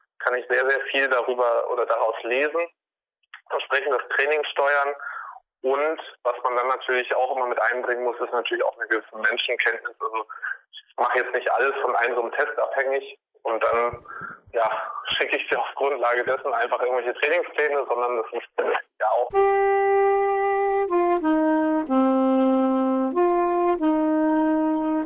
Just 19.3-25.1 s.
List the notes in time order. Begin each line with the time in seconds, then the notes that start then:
19.32 G4
20.87 F4
21.20 D#4
21.86 C4
23.13 F4
23.77 D#4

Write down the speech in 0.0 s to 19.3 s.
kann ich sehr, sehr viel darüber oder daraus lesen, entsprechendes Training steuern und was man dann natürlich auch immer mit einbringen muss, ist natürlich auch eine gewisse Menschenkenntnis. Also ich mache jetzt nicht alles von einem so einem Test abhängig und dann ja, schicke ich dir auf Grundlage dessen einfach irgendwelche Trainingspläne, sondern das ist ja auch